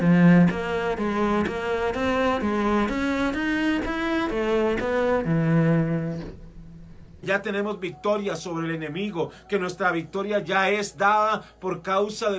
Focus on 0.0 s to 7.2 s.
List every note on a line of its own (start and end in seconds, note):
0.00 0.48 F3
0.50 0.97 A#3
0.97 1.45 G#3
1.46 1.94 A#3
1.94 2.41 C4
2.41 2.89 G#3
2.89 3.33 C#4
3.33 3.81 D#4
3.85 4.29 E4
4.29 4.77 A3
4.80 5.24 B3
5.24 6.20 E3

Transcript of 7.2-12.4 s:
ya tenemos victoria sobre el enemigo, que nuestra victoria ya es dada por causa de